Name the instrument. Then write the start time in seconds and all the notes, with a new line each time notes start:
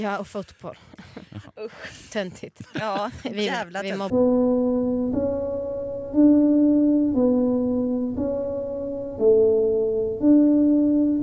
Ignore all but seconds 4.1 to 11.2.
tuba
4.10 B3
5.13 C#4
6.13 D4
7.14 B3
8.16 C#4
9.18 A3
10.20 D4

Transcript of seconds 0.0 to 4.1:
Ja, och fotboll. Töntigt. Ja, Vi, jävla vi töntigt.